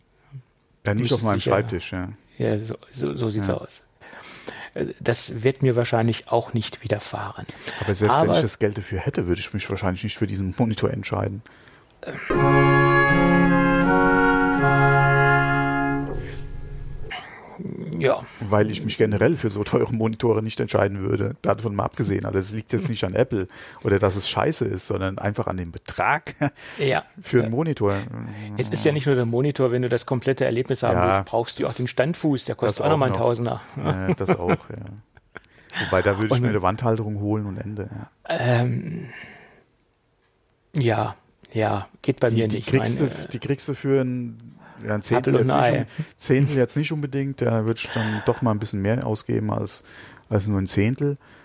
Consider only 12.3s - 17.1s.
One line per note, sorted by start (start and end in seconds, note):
12.30 13.10 C#3
12.30 13.05 F4
12.36 13.85 G#4
12.36 13.48 C#5
13.10 13.83 F3
13.10 16.10 C#4
13.48 13.85 C5
13.83 14.58 F#3
13.83 14.60 F#4
13.83 14.57 A#4
14.57 16.08 C#3
14.57 16.10 F4
14.57 16.07 G#4